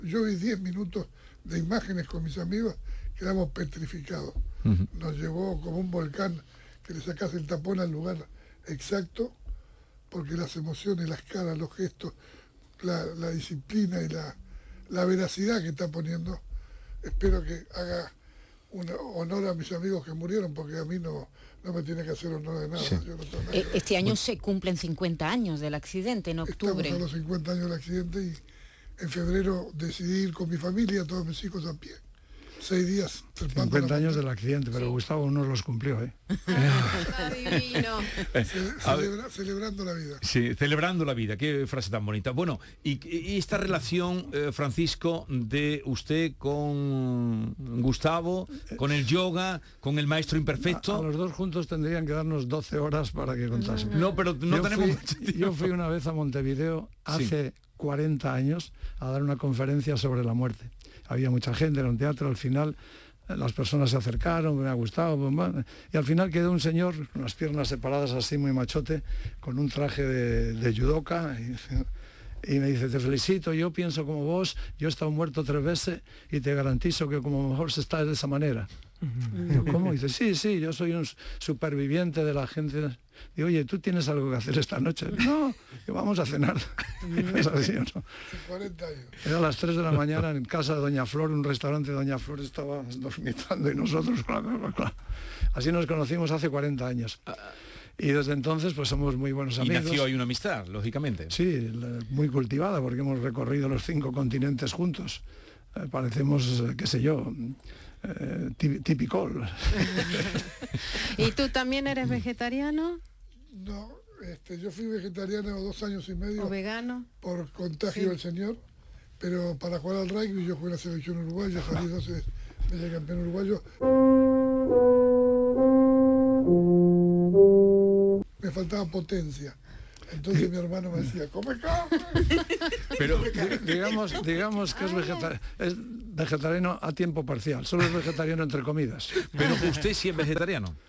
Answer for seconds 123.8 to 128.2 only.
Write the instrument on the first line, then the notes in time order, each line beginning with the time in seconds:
tuba
123.81 C4
124.69 B3
125.56 C4
126.46 F3
127.32 G3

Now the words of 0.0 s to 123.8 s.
Yo vi 10 minutos de imágenes con mis amigos, quedamos petrificados. Nos llevó como un volcán que le sacase el tapón al lugar exacto, porque las emociones, las caras, los gestos, la, la disciplina y la, la veracidad que está poniendo, espero que haga un honor a mis amigos que murieron, porque a mí no, no me tiene que hacer honor de nada. Yo no tengo nada Eh, Este año se cumplen 50 años del accidente en Estamos octubre. a los 50 años del accidente y En febrero decidí ir con mi familia, todos mis hijos a pie. Seis días. trepando 50 la años del accidente, pero Gustavo no los cumplió, ¿eh? Ce- celebra- celebrando la vida. Sí, celebrando la vida, qué frase tan bonita. Bueno, y, y esta relación, eh, Francisco, de usted con Gustavo, con el yoga, con el maestro imperfecto. A, a los dos juntos tendrían que darnos 12 horas para que contásemos. No, pero no yo tenemos fui, mucho tiempo. Yo fui una vez a Montevideo hace 40 años a dar una conferencia sobre la muerte. Había mucha gente, era un teatro, al final eh, las personas se acercaron, me ha gustado, bum, y al final quedó un señor, con las piernas separadas así muy machote, con un traje de, de y me dice, te felicito, yo pienso como vos, yo he estado muerto tres veces y te garantizo que como mejor se está de esa manera. Digo, ¿cómo? Dice, sí, sí, yo soy un superviviente de la gente. Digo, oye, ¿tú tienes algo que hacer esta noche? No, que vamos a cenar. Es así, ¿o no? 40 años. Era a las 3 de la mañana en casa de Doña Flor, un restaurante de Doña Flor estaba dormitando y nosotros, claro, claro, claro. así nos conocimos hace 40 años. Y desde entonces pues somos muy buenos Y amigos. nació ahí una amistad, lógicamente. Sí, muy cultivada porque hemos recorrido los cinco continentes juntos. Eh, parecemos, eh, qué sé yo, eh, típicol. ¿Y tú también eres vegetariano No, este, yo fui vegetariano dos años y medio o vegano? por contagio Sí. del señor, pero para jugar al rugby yo jugué en la selección uruguaya, salí 12 veces campeón uruguayo,